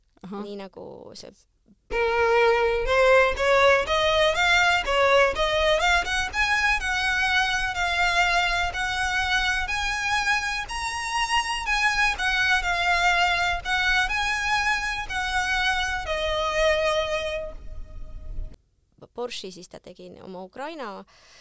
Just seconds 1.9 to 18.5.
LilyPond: \new Staff \with { instrumentName = "violin" } { \time 4/4 \tempo 4 = 123 ais'2 c''4 cis''4 | dis''4 f''4 cis''4 dis''4 | f''8 fis''8 gis''4 fis''2 | f''2 fis''2 |
gis''2 ais''2 | gis''4 fis''4 f''2 | fis''4 gis''2 fis''4~ | fis''4 dis''2. | }